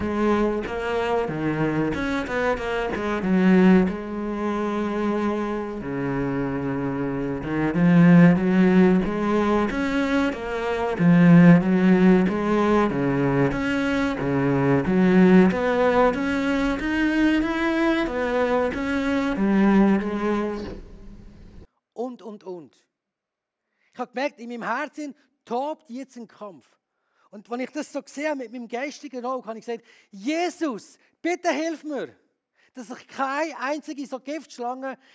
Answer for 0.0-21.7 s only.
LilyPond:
\new Staff \with { instrumentName = "cello" } { \time 4/4 \tempo 4 = 93 gis4 ais4 dis4 cis'8 b8 | ais8 gis8 fis4 gis2~ | gis4 cis2~ cis8 dis8 | f4 fis4 gis4 cis'4 |
ais4 f4 fis4 gis4 | cis4 cis'4 cis4 fis4 | b4 cis'4 dis'4 e'4 | b4 cis'4 g4 gis4 | }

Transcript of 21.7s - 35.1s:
und, und, und. Ich habe gemerkt, in meinem Herzen tobt jetzt ein Kampf. Und wenn ich das so sehe mit meinem geistigen Auge, habe ich gesagt, Jesus, bitte hilf mir, dass ich keine einzige so Giftschlange